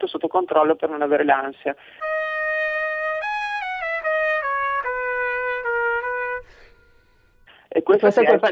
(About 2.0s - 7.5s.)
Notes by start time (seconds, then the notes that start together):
2.00 D#5
3.21 G#5
3.61 F#5
3.81 E5
4.03 D#5
4.42 C#5
4.84 B4
5.64 A#4
6.02 B4